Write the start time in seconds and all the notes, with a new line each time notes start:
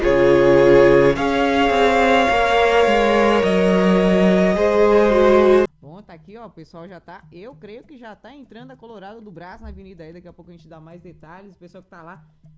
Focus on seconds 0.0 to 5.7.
0.00 C#3 F4 G#4 C#5
1.15 C#4 G#4 C#5 F5
1.70 C4
2.29 A#3 A#4
2.86 G#3
3.43 F#3 D#5
4.54 G#3 G#4 C5
5.10 F#4